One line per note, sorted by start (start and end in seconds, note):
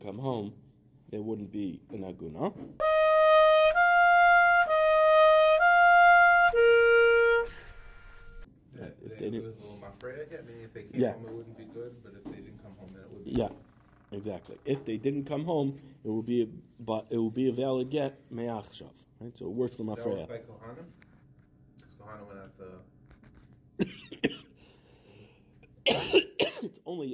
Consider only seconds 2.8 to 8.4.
2.80 3.72 D#5
3.74 4.66 F5
4.66 5.59 D#5
5.59 6.51 F5
6.52 7.44 A#4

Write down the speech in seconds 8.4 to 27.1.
Yeah, if they, they didn't, was a little mafreya get, meaning if they came yeah. home, it wouldn't be good. But if they didn't come home, then it would be. Yeah, exactly. If they didn't come home, it would be, a, but it would be a valid get me'achshav. Right, so it works for mafreya. By Kohanim, because Kohanim went out to. it's only